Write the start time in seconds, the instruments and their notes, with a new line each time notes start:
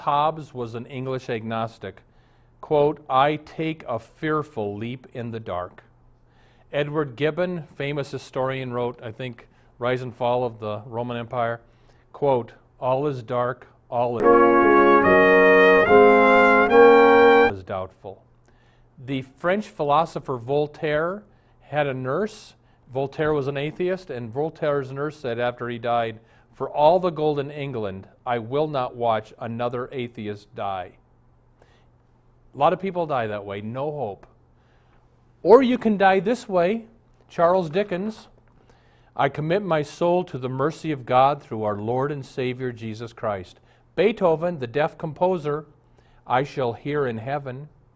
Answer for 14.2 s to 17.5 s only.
14.20 tuba A#3, trombone C#4, horn F4, trumpet C#5
14.62 tuba G#3
15.03 tuba F#3, horn A#4, trumpet D#5
15.85 tuba G#3, trombone C4, horn G#4, trumpet F5
16.67 tuba A#3, trombone C#4, horn A#4, trumpet G5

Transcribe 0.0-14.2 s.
Hobbes was an English agnostic. Quote, I take a fearful leap in the dark. Edward Gibbon, famous historian, wrote, I think, Rise and Fall of the Roman Empire, quote, All is dark, all